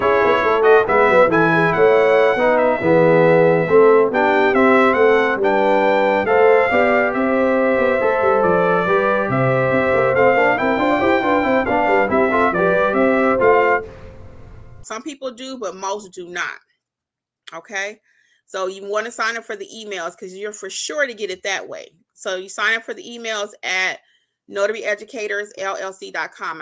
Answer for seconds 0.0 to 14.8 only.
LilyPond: <<
  \new Staff \with { instrumentName = "trumpet" } { \time 4/4 \tempo 4 = 139 cis''4. dis''8 e''4 gis''4 | fis''2 e''2~ | e''4. g''4 e''4 fis''8~ | fis''8 g''2 f''4.~ |
f''8 e''2. d''8~ | d''4. e''2 f''8~ | f''8 g''2~ g''8 f''4 | e''4 d''4 e''4 f''4 | }
  \new Staff \with { instrumentName = "horn" } { \time 4/4 gis'4 a'4 b'4 a'8 gis'8 | cis''4. b'4 gis'4.~ | gis'8 a'4 g'2 a'8~ | a'8 b'2 c''4 d''8~ |
d''8 c''2.~ c''8~ | c''8 b'4 c''2~ c''8~ | c''8 ais'8 c''16 d''16 c''8 b'8 c''8 d''8 b'8 | g'8 a'8 b'4 c''2 | }
  \new Staff \with { instrumentName = "trombone" } { \time 4/4 e'4. fis'8 b4 e'4~ | e'4. dis'4 b4.~ | b8 c'4 d'4 c'4.~ | c'8 d'2 a'4 g'8~ |
g'2~ g'8 a'4.~ | a'8 g'2. c'8 | d'8 e'8 f'8 g'8 f'8 e'8 d'4 | e'8 f'8 g'2 f'4 | }
  \new Staff \with { instrumentName = "tuba" } { \time 4/4 cis'8 b8 a4 gis8 fis8 e4 | a4. b4 e4.~ | e8 a4 b4 c'4 a8~ | a8 g2 a4 b8~ |
b8 c'4. b8 a8 g8 f8~ | f8 g4 c4 c'8 ais8 a8 | ais8 c'8 d'8 e'8 d'8 c'8 b8 g8 | c'4 f8 g8 c'4 a4 | }
>>